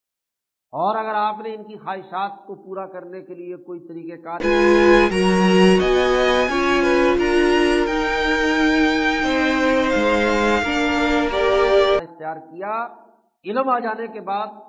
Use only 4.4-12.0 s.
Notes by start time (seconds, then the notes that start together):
4.40 G#3 F4 B4 G#5
5.10 F#3 F#4 A#4 A#5
5.78 B3 D#5 G#5
6.48 C#4 F4 C#5
6.82 B4
7.17 D4 A#4 A#5
7.86 D#4 G5
9.23 C4 C5
9.89 G#3 F5
10.61 A#3 D4 A#4
11.31 G4 D5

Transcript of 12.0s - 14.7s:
اختیار کیا، علم آ جانے کے بعد